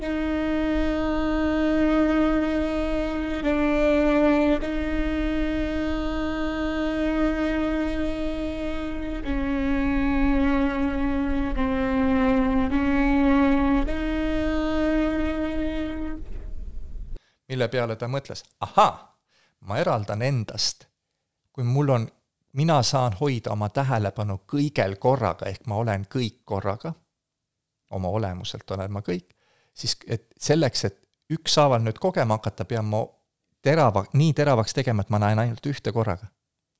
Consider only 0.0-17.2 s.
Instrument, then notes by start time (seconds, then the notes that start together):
viola
0.00 D#4
3.43 D4
4.61 D#4
9.24 C#4
11.55 C4
12.70 C#4
13.86 D#4